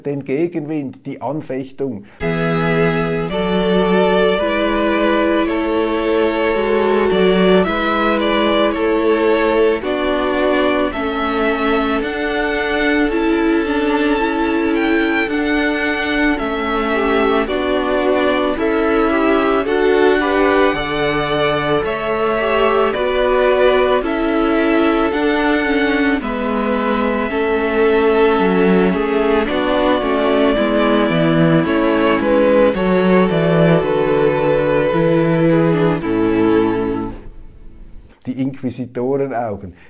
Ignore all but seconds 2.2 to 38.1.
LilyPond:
<<
  \new Staff \with { instrumentName = "violin" } { \time 4/4 \tempo 4 = 55 e''4 d''2 cis''4~ | cis''8 d''8 e''8 d''8 cis''4 d''4 | e''4 fis''4 a''4. g''8 | fis''4 e''4 d''4 e''4 |
fis''2 e''4 d''4 | e''4 fis''4 e''2~ | e''4 d''2 cis''8 b'8 | cis''8 d''8 b'2 a'4 | }
  \new Staff \with { instrumentName = "violin" } { \time 4/4 gis'4 a'4 b'4 a'4~ | a'4 b'4 a'4 fis'4 | a'1~ | a'4. g'8 fis'4 e'4 |
a'8 b'8 d''4 cis''4 b'4 | a'2 b'4 a'4~ | a'8 gis'8 fis'4 e'2 | a'2~ a'8 gis'8 e'4 | }
  \new Staff \with { instrumentName = "viola" } { \time 4/4 b4 fis'4 e'2 | fis'4 e'2 d'4 | cis'4 d'4 e'8 d'8 e'4 | d'4 cis'4 d'4 a'8 g'8 |
fis'8 g'8 a'4. g'8 fis'4 | e'4 d'8 cis'8 b4 cis'4~ | cis'4 d'8 cis'8 b4 cis'4 | fis'2 e'8. d'16 cis'4 | }
  \new Staff \with { instrumentName = "cello" } { \time 4/4 e4 fis4 gis4 a4 | gis8 fis8 gis4 a4 b4 | a4 d'4 cis'2 | d'4 a4 b4 cis'4 |
d'4 d4 a4 b4 | cis'4 d'4 gis4 a4 | fis8 a8 b8 a8 gis8 e8 a8 gis8 | fis8 e8 d4 e4 a,4 | }
>>